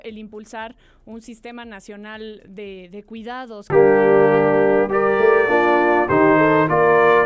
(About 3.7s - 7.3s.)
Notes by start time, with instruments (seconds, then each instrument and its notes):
3.70 tuba G3, trombone A#3, horn D4, trumpet G4
4.89 trombone G4, horn A#4, trumpet D5
5.18 tuba A3
5.47 tuba A#3, trombone D4, horn F4
6.07 tuba D#3, trombone D#4, horn G4, trumpet C5
6.37 horn A4
6.68 tuba A#3, trombone F4, horn A#4, trumpet D5